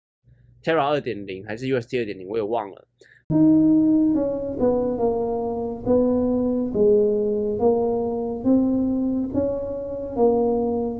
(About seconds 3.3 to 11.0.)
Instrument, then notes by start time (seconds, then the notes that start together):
tuba
3.30 D#4
4.14 C#4
4.59 B3
4.98 A#3
5.86 B3
6.73 G#3
7.59 A#3
8.44 C4
9.33 C#4
10.16 A#3